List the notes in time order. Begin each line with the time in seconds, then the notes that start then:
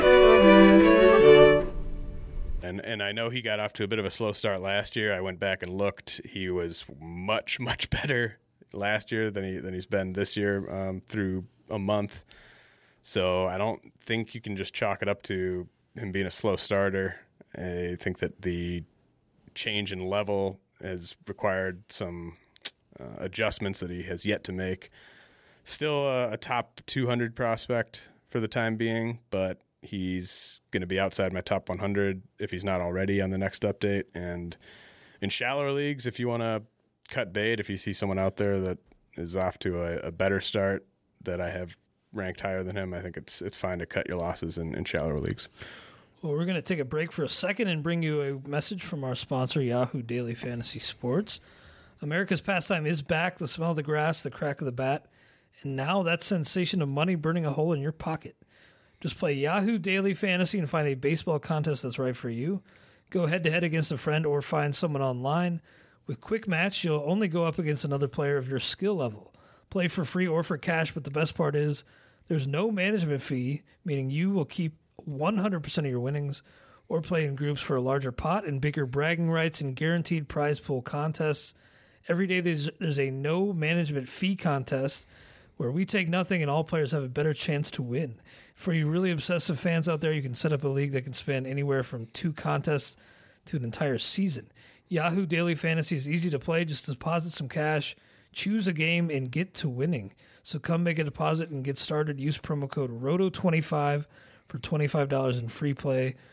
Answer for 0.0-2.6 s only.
0.00 B3 F#4 B4 D5
0.22 A3
0.39 G3 E4
0.82 A3 C#5
0.99 F#4 A4
1.11 G4
1.19 D3 F#4 D5